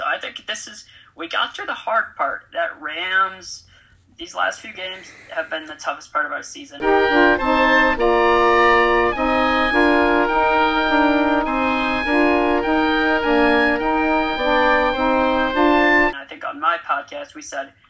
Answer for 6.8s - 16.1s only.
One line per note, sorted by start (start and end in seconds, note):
6.80 7.09 D#4
6.80 7.09 G4
6.80 7.37 A#4
6.80 7.38 G5
7.09 7.39 D4
7.09 7.39 F4
7.37 7.96 C4
7.37 7.96 D#4
7.37 7.95 C5
7.37 7.97 A5
7.96 9.13 A#3
7.96 9.13 F4
7.96 9.15 D5
7.96 9.11 A#5
9.11 9.71 C4
9.11 9.70 D#4
9.11 9.73 D#5
9.11 10.27 G#5
9.70 10.28 D4
9.70 10.28 F4
9.70 11.46 A#4
10.27 10.86 D#4
10.27 12.04 D#4
10.27 11.44 G5
10.89 11.45 D4
11.45 12.04 C4
11.45 12.04 C5
11.45 12.61 G#5
12.05 12.63 D4
12.05 12.62 F4
12.05 14.38 A#4
12.62 13.20 D#4
12.62 13.23 D#4
12.62 13.20 G5
13.22 13.80 A#3
13.22 13.80 D4
13.22 13.79 G#5
13.79 14.36 D#4
13.79 14.38 D#4
13.79 15.54 G5
14.36 14.94 B3
14.36 14.95 D4
14.36 14.92 D5
14.92 15.52 C4
14.92 15.52 D#4
14.92 16.09 C5
15.52 16.11 D4
15.52 16.10 F4
15.52 16.13 A5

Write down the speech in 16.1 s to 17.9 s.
I think on my podcast we said,